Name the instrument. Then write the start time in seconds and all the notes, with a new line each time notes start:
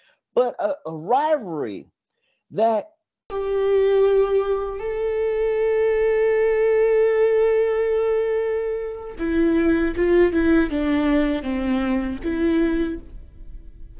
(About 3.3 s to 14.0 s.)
viola
3.30 G4
4.79 A4
9.19 E4
9.96 F4
10.32 E4
10.70 D4
11.42 C4
12.23 E4